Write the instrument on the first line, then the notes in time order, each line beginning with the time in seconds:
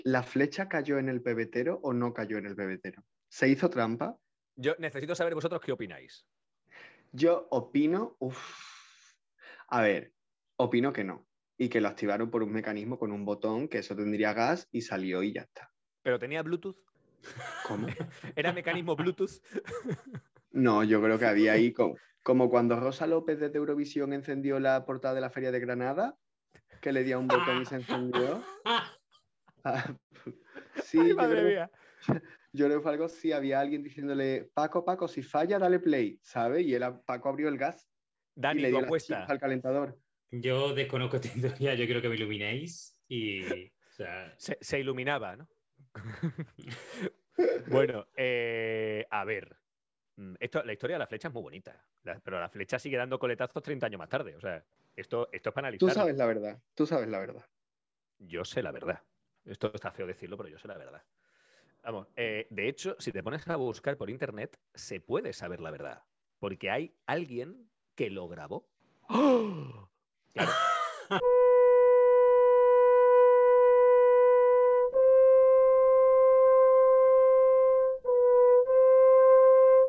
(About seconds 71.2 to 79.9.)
horn
71.20 B4
74.93 C5
78.04 B4
78.65 C5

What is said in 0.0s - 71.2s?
¿La flecha cayó en el pebetero o no cayó en el pebetero? ¿Se hizo trampa? Yo necesito saber vosotros qué opináis. Yo opino, uff, a ver, opino que no. Y que lo activaron por un mecanismo con un botón, que eso tendría gas y salió y ya está. ¿Pero tenía Bluetooth? ¿Cómo? ¿Era mecanismo Bluetooth? No, yo creo que había ahí como, como cuando Rosa López desde Eurovisión encendió la portada de la Feria de Granada, que le dio a un botón y se encendió. Ah, sí, Ay, yo madre creo, mía. yo creo que fue algo si había alguien diciéndole, Paco, Paco, si falla, dale play, ¿sabes? Y él, a- Paco abrió el gas y Dani, le tu dio las al calentador. Yo desconozco esta historia, yo quiero que me iluminéis y. O sea, Se, se iluminaba, ¿no? bueno, eh, a ver. Mm, Esto, la historia de la flecha es muy bonita, la- pero la flecha sigue dando coletazos 30 años más tarde. O sea, esto, esto es para Tú analizar. sabes la verdad, tú sabes la verdad. Yo sé la verdad. Esto está feo decirlo, pero yo sé la verdad. Vamos, eh, de hecho, si te pones a buscar por internet, se puede saber la verdad. Porque hay alguien que lo grabó. ¡Oh! Claro.